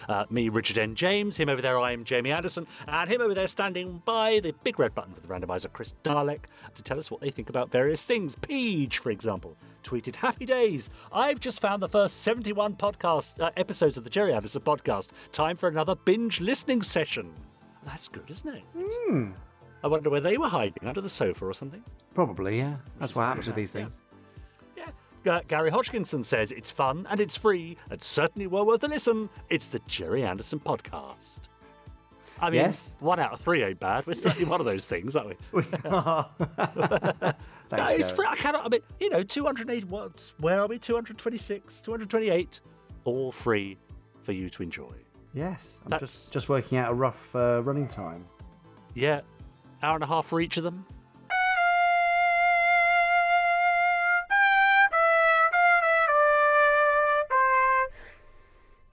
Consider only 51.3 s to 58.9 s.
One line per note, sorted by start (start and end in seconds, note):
51.30 51.56 F#5
51.56 54.26 F5
54.29 54.89 G5
54.91 55.51 E5
55.51 55.81 F5
55.81 56.07 E5
56.07 57.27 D5
57.30 57.90 C5